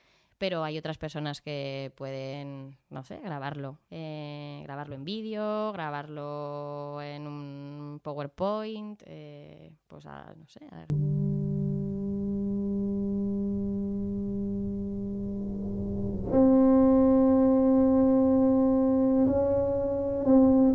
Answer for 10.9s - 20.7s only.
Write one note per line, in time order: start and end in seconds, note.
10.90 16.31 G3
16.31 19.26 C4
19.27 20.24 C#4
20.24 20.74 C4